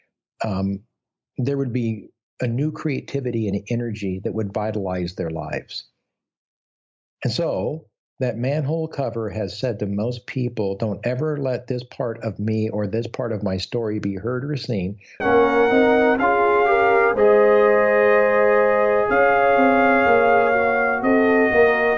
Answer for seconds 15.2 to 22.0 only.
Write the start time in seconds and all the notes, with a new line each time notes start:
15.20 A#3 C#4 A#4 F#5
15.69 C4 D#4
16.18 C#4 F4 G#4 F5
16.65 G4 A#4
17.14 G#3 G#4 C5 D#5
19.08 C#4 C#5 F5
19.56 C4
20.05 A#3
20.53 F#4
21.02 C4 A4 D#5
21.51 A#3 A#4